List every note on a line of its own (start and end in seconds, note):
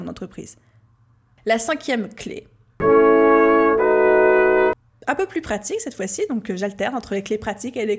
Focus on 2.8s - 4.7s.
2.80 4.73 A3
2.80 3.78 C#4
2.80 3.77 E4
2.80 3.77 C#5
3.77 4.73 D#4
3.77 4.73 F#4
3.77 4.73 B4